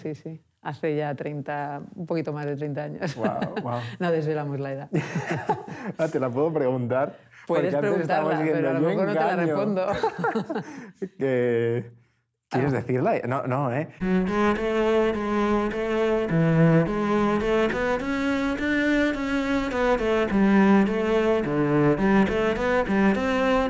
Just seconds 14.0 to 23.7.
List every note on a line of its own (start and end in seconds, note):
14.00 14.27 F#3
14.27 14.56 G#3
14.56 15.14 A3
15.14 15.71 G#3
15.71 16.29 A3
16.29 16.86 E3
16.86 17.41 G#3
17.41 17.69 A3
17.72 17.99 B3
17.99 18.57 C#4
18.58 19.14 D4
19.14 19.71 C#4
19.71 19.98 B3
19.98 20.27 A3
20.30 20.86 G3
20.86 21.44 A3
21.44 21.98 D3
21.98 22.26 G3
22.29 22.56 A3
22.56 22.85 B3
22.88 23.15 G3
23.15 23.70 C4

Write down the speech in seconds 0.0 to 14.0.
Sí, sí. Hace ya 30, un poquito más de 30 años. Guau, guau. no desvelamos la edad. Ah, te la puedo preguntar. Puedes preguntarla, pero a lo mejor no "Yo te la engaño". respondo. que... ¿Quieres decirla? No, no, ¿eh?